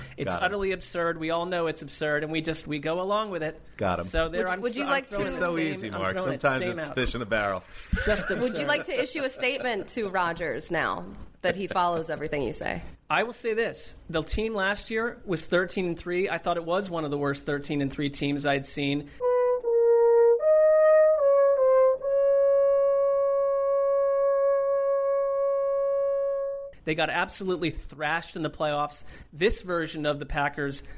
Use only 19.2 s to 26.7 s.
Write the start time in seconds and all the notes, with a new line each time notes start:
19.20 B4
19.63 A#4
20.39 D#5
21.18 C#5
21.57 C5
22.00 C#5